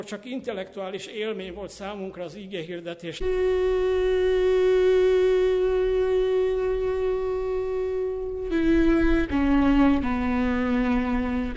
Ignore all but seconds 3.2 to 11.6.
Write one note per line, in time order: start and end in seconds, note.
3.20 8.50 F#4
8.50 9.26 E4
9.30 10.02 C#4
10.02 11.54 B3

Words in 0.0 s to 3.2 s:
csak intellektuális élmény volt számunkra az ige hirdetés,